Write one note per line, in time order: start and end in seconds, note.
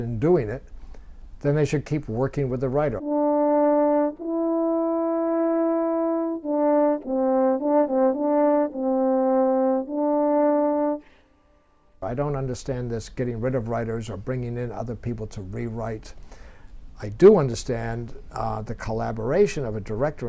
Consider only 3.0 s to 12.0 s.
3.00 4.14 D4
4.19 6.42 E4
6.42 6.99 D4
7.05 7.59 C4
7.59 7.87 D4
7.87 8.13 C4
8.13 8.70 D4
8.72 9.86 C4
9.87 11.01 D4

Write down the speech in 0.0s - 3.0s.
in doing it, then they should keep working with the writer.